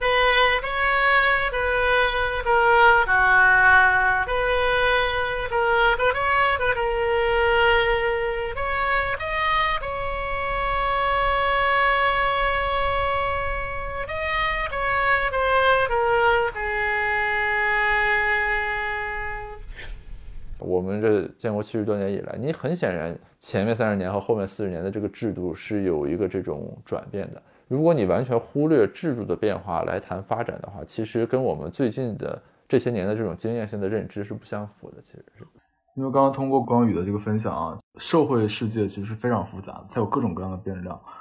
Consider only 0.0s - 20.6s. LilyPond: \new Staff \with { instrumentName = "oboe" } { \time 4/4 \tempo 4 = 98 b'4 cis''4. b'4. | ais'4 fis'2 b'4~ | b'4 ais'8. b'16 cis''8. b'16 ais'4~ | ais'2 cis''4 dis''4 |
cis''1~ | cis''2. dis''4 | cis''4 c''4 ais'4 gis'4~ | gis'1 | }